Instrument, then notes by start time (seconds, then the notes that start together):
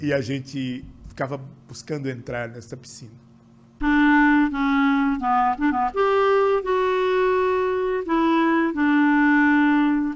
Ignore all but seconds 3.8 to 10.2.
clarinet
3.81 D4
4.51 C#4
5.20 B3
5.57 D4
5.72 B3
5.94 G4
6.62 F#4
8.05 E4
8.73 D4